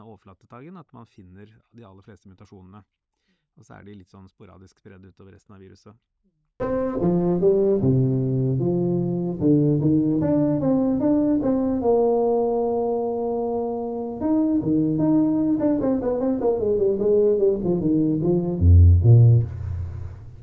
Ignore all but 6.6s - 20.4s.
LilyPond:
\new Staff \with { instrumentName = "tuba" } { \time 4/4 \tempo 4 = 150 c'4 f4 g4 c4~ | c4 f2 d4 | dis4 d'4 c'4 d'4 | c'4 ais2.~ |
ais2. dis'4 | dis4 dis'4. d'8 c'8 b8 | c'8 ais8 gis8 g8 gis4 g8 f8 | dis4 f4 f,4 ais,4 | }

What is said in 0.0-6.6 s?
overflatetagen at man finner de aller fleste mutasjonene. Og så er de litt sånn sporadisk spredd utover resten av viruset.